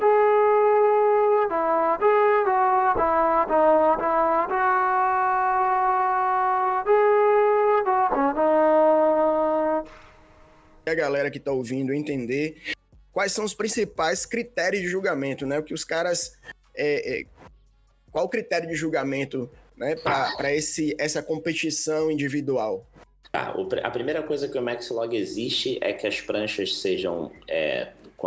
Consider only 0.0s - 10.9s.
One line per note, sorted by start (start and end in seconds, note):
0.00 1.50 G#4
1.50 2.00 E4
2.01 2.45 G#4
2.45 2.95 F#4
2.97 3.47 E4
3.48 3.98 D#4
3.99 4.49 E4
4.49 6.85 F#4
6.85 7.85 G#4
7.85 8.10 F#4
8.14 8.35 C#4
8.35 9.85 D#4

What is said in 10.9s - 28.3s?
a galera que tá ouvindo entender, quais são os principais critérios de julgamento, né? O que os caras. é, é, qual o critério de julgamento né, para essa competição individual? Pr- a primeira coisa que o Maxlog existe é que as pranchas sejam é, com